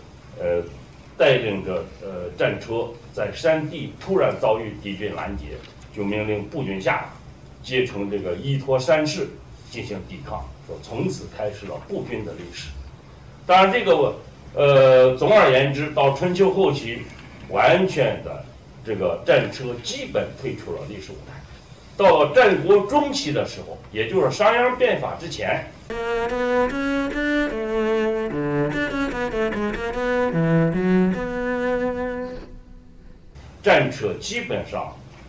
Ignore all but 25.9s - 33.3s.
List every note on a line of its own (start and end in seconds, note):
25.90 26.29 A#3
26.29 26.70 B3
26.70 27.10 C#4
27.13 27.50 D4
27.50 28.30 A3
28.31 28.72 D3
28.73 28.91 D4
28.91 29.11 C#4
29.11 29.32 B3
29.32 29.52 A3
29.54 29.74 G#3
29.75 29.93 A#3
29.93 30.32 B3
30.32 30.72 E3
30.73 31.13 F#3
31.14 32.35 B3